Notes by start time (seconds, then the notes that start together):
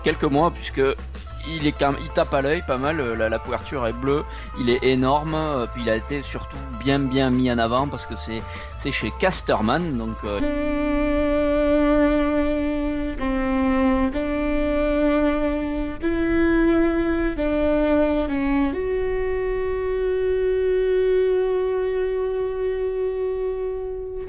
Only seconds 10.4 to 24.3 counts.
10.40 D4
13.18 C4
14.13 D4
16.01 E4
17.36 D4
18.28 C#4
18.73 F#4